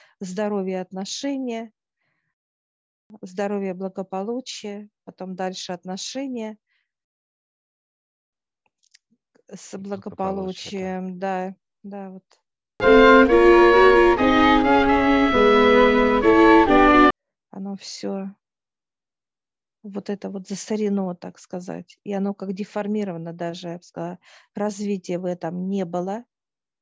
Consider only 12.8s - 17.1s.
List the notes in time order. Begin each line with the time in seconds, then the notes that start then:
12.80 A3 C4 C5 F5
13.26 A#3 F4 A#4 C#5
13.73 F#4
13.93 F4
14.16 C4 D#4 G#4 D#5
14.63 C#4 F5
14.88 E5
15.32 G#3 B3 B4
16.21 A3 E4 A4 C#5
16.66 B3 D4 G4 D5
16.89 F#4